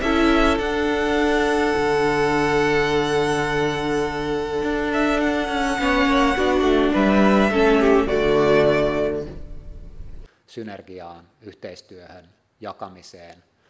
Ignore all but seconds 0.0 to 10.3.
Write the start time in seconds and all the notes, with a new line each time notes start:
0.00 C#4 E4 A4 E5
0.58 D4 F#5
1.76 D3
4.62 D4
4.93 E5
5.20 F#5
5.48 C#4
5.78 B3 C#4 C#5
6.06 A#3
6.36 B3 D4 F#4
6.61 A3
6.93 G3 B4 E5
7.49 A3 C#4 A4
7.80 G4
8.06 D3 A3 F#4 D5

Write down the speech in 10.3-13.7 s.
synergiaan, yhteistyöhön, jakamiseen